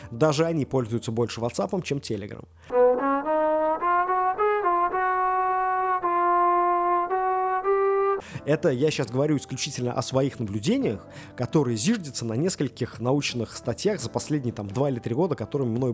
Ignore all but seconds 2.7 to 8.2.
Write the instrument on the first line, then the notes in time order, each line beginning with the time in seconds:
trombone
2.70 B3
2.99 C#4
3.24 D#4
3.80 F4
4.07 F#4
4.37 G#4
4.63 F4
4.91 F#4
6.02 F4
7.09 F#4
7.63 G4